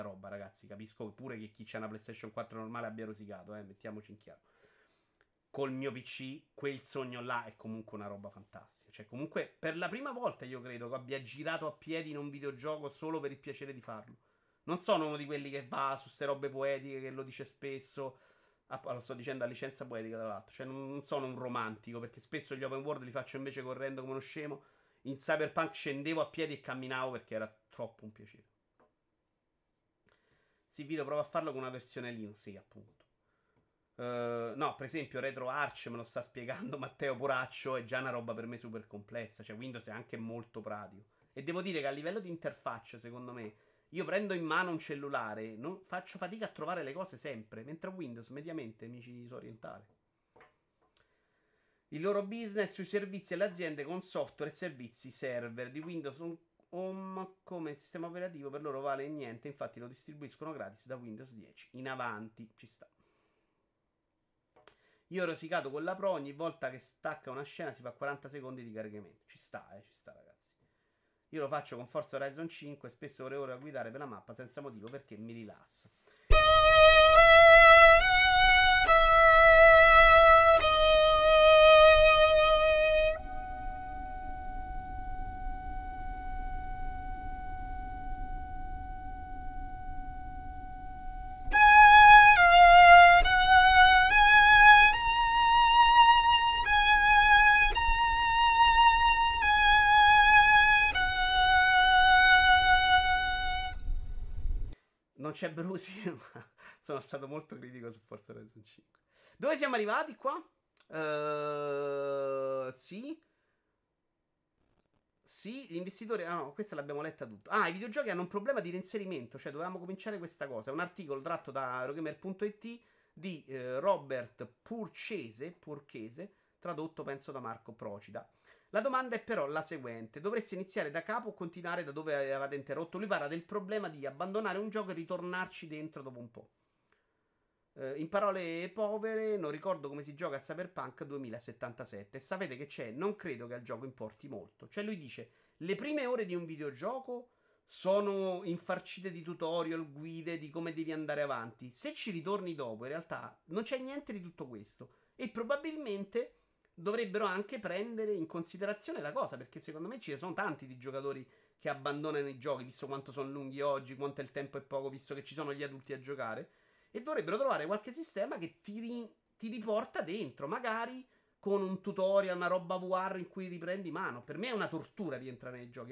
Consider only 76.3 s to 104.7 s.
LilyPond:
\new Staff \with { instrumentName = "violin" } { \time 4/4 \tempo 4 = 70 dis''4 e''4 fis''4 e''4~ | e''4 dis''2. | fis''1~ | fis''1~ |
fis''4.~ fis''16 gis''4 f''4 fis''16~ | fis''8. gis''4 ais''2 gis''16~ | gis''4 ais''2 gis''4~ | gis''8. fis''2.~ fis''16 | }